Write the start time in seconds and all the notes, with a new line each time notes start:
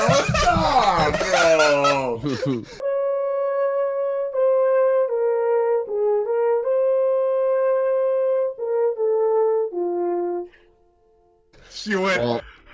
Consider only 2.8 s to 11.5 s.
2.80 C#5
4.32 C5
5.09 A#4
5.87 G#4
6.25 A#4
6.64 C5
8.58 A#4
8.96 A4
9.71 F4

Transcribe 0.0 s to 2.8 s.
Stop, bro.